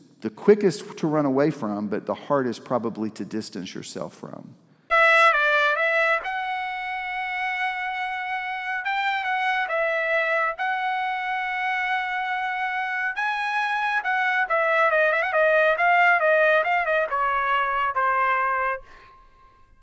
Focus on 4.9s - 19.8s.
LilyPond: \new Staff \with { instrumentName = "trumpet" } { \time 4/4 \tempo 4 = 138 e''4 d''4 e''4 fis''4~ | fis''1~ | fis''4 g''4 fis''4 e''4~ | e''4 fis''2.~ |
fis''2. gis''4~ | gis''4 fis''4 e''4 dis''8 e''16 fis''16 | dis''4 f''4 dis''4 f''8 dis''8 | cis''2 c''2 | }